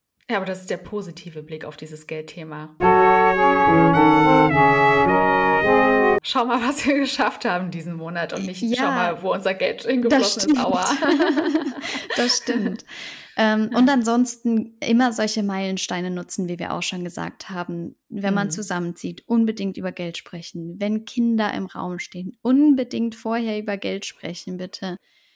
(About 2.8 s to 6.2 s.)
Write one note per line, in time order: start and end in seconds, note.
2.80 3.66 F#3
2.80 3.35 F#4
2.80 3.34 A4
2.80 3.93 C#5
3.34 4.22 C#4
3.34 3.90 G#4
3.66 3.94 E3
3.93 4.50 D#3
3.93 4.50 A4
3.93 4.49 F#5
4.22 4.50 C4
4.49 5.04 C#3
4.49 5.61 C#4
4.49 5.06 G#4
4.49 5.06 E5
5.04 5.60 F#3
5.04 5.64 A#4
5.04 6.18 D#5
5.61 6.18 G#3
5.61 6.18 C4
5.61 5.92 G#4
5.95 6.18 F#4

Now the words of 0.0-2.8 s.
Ja, aber das ist der positive Blick auf dieses Geldthema.